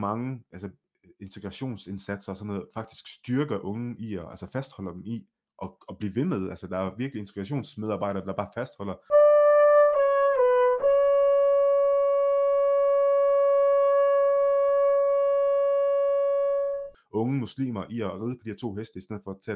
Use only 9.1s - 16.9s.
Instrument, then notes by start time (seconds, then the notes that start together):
horn
9.10 D5
9.94 C#5
10.36 B4
10.80 C#5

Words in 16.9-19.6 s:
unge muslimer i at ride på de her to heste, i stedet for at tage